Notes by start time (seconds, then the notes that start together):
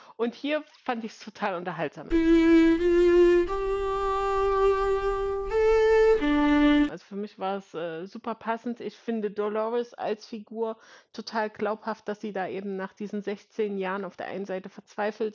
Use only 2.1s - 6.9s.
2.11 E4
2.79 F4
3.47 G4
5.50 A4
6.20 D4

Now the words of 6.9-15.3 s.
Also für mich war es äh, super passend. Ich finde Dolores als Figur total glaubhaft, dass sie da eben nach diesen 16 Jahren auf der einen Seite verzweifelt